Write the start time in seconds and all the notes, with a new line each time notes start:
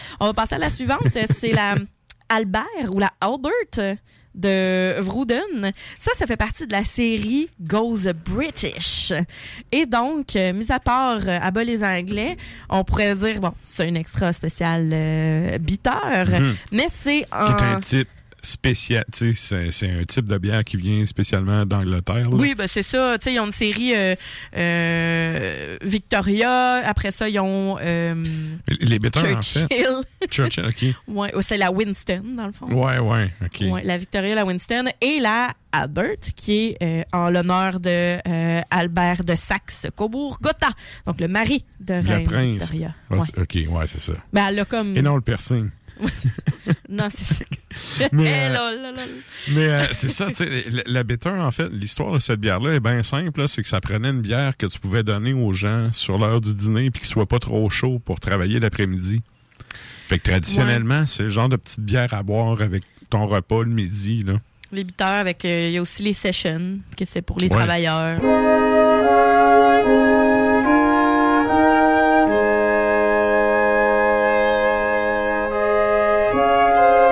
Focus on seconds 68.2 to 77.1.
68.20 C4 D#4 G#4 D#5
69.01 C#4 F5
69.82 C4 D#4 G#5
70.63 D4 F4 A#4
71.44 D#4 G5
72.25 G#3 C5 G#5
75.50 G#4 D#5
76.31 C#4 C#5 F5
76.76 C5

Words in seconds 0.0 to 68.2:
On va passer à la suivante. C'est la Albert ou la Albert de Vrouden. Ça, ça fait partie de la série Goes British. Et donc, euh, mis à part euh, à bas les Anglais, on pourrait dire, bon, c'est une extra spéciale euh, bitter, Mhm. mais c'est un un... type spécial, tu sais, c'est- un type de bière qui vient spécialement d'Angleterre. Oui, ben c'est ça. Tu sais, ils ont une série euh, euh, Victoria. Après ça, ils ont euh, Les bitters, en fait. Churchill. Churchill, OK. Ouais, c'est la Winston, dans le fond. Ouais, ouais, OK. Ouais, la Victoria, la Winston et la Albert, qui est euh, en l'honneur de euh, Albert de Saxe-Cobourg-Gotha, donc le mari de Reine prince. Victoria. Ouais, Ouais. OK, ouais, c'est ça. Ben, elle a comme... Et non le piercing. non, c'est ça. Mais, Eh, euh. Mais euh, c'est ça, tu sais, la, la bitter, en fait, l'histoire de cette bière-là est bien simple. C'est que ça prenait une bière que tu pouvais donner aux gens sur l'heure du dîner puis qu'il soit pas trop chaud pour travailler l'après-midi. Fait que traditionnellement, c'est le genre de petite bière à boire avec ton repas le midi. Là. Les bitters avec... euh, Il y a aussi les sessions, que c'est pour les Ouais, travailleurs.